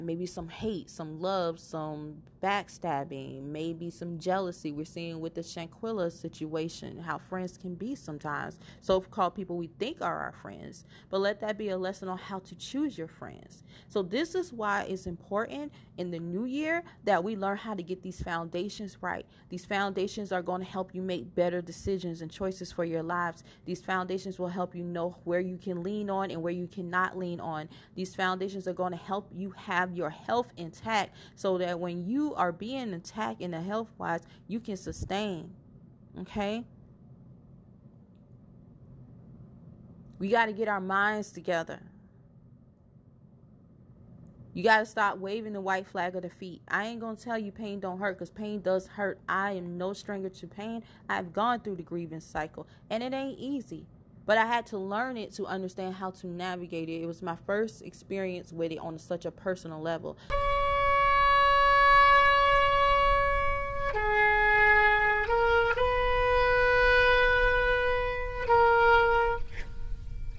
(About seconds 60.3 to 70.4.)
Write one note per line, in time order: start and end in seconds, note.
60.30 63.94 C#5
63.94 65.28 G#4
65.28 65.73 A#4
65.76 68.47 B4
68.47 69.38 A#4